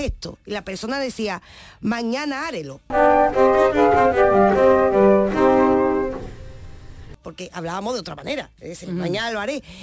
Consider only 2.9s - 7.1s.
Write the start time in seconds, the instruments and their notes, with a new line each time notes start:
2.90 double bass B3, saxophone D4 D5, flute G5
3.32 double bass C4, saxophone G4 C5, flute D#5
3.55 double bass D#4
3.71 double bass D4, saxophone G#4 B4, flute F5
3.94 double bass C4, saxophone C5
4.11 double bass B3, saxophone G4 D5, flute G5
4.31 double bass G3, flute F5
4.52 double bass C4, saxophone C5, flute D#5
4.91 double bass G3, saxophone B4, flute D5
5.29 double bass C4, saxophone D#4 G4, flute C5